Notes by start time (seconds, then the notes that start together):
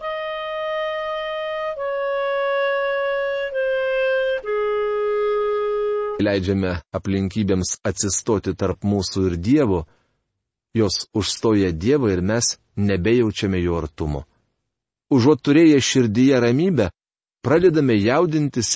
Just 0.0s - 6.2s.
0.00 D#5
1.76 C#5
3.51 C5
4.43 G#4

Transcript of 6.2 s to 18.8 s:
leidžiame aplinkybėms atsistoti tarp mūsų ir Dievo, jos užstoja Dievą ir mes nebejaučiame jo artumo. Užuot turėję širdyje ramybę, pradedame jaudintis